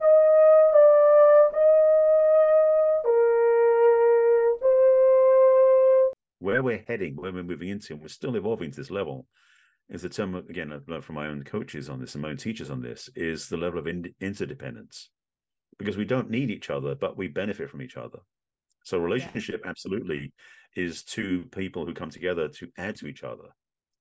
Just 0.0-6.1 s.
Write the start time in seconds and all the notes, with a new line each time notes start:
0.00 D#5
0.73 D5
1.52 D#5
3.04 A#4
4.61 C5